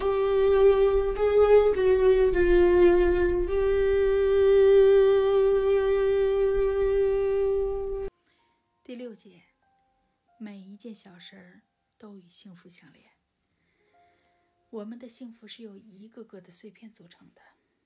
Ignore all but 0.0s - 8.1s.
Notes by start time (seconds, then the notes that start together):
0.00 G4
1.15 G#4
1.75 F#4
2.32 F4
3.47 G4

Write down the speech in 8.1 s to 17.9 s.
第六节。每一件小事儿都与幸福相连。我们的幸福是由一个个的碎片组成的，